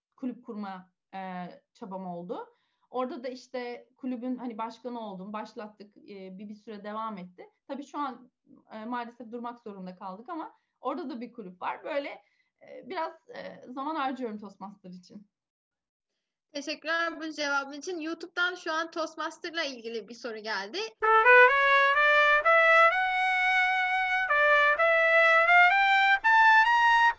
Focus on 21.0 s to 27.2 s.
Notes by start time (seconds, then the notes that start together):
21.02 A4
21.24 B4
21.48 C#5
21.94 D5
22.44 E5
22.90 F#5
24.28 D5
24.78 E5
25.47 F5
25.70 G5
26.23 A5
26.65 A#5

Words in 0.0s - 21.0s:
kulüp kurma e, çabam oldu. Orada da işte kulübün hani başkanı oldum, başlattık, e, bir bir süre devam etti. Tabii şu an e, maalesef durmak zorunda kaldık ama orada da bir kulüp var. Böyle e, biraz e, zaman harcıyorum Toastmaster için. Teşekkürler bu cevabın için. YouTube'dan şu an Toastmaster'la ilgili bir soru geldi.